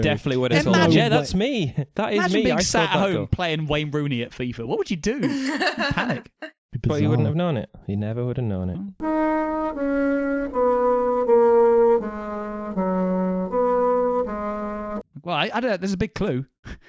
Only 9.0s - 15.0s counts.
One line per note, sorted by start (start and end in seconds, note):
9.00 9.74 D#4
9.74 10.49 C#4
10.52 11.25 B3
11.25 11.99 A#3
11.99 12.74 G#3
12.75 13.49 F#3
13.49 14.24 B3
14.25 15.00 G#3